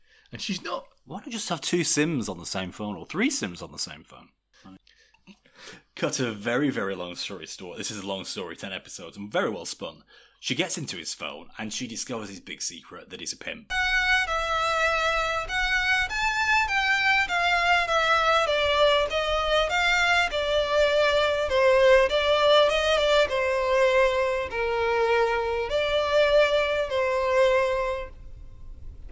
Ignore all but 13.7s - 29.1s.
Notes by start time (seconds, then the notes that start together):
13.70 F#5
14.27 E5
15.48 F#5
16.09 A5
16.67 G5
17.28 F5
17.87 E5
18.46 D5
19.10 D#5
19.69 F5
20.31 D5
21.49 C5
22.09 D5
22.69 D#5
22.97 D5
23.29 C5
24.50 A#4
25.69 D5
26.89 C5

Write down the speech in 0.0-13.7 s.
And she's not Why don't you just have two Sims on the same phone or three Sims on the same phone? Cut a very, very long story short. This is a long story, 10 episodes, and very well spun. She gets into his phone and she discovers his big secret that he's a pimp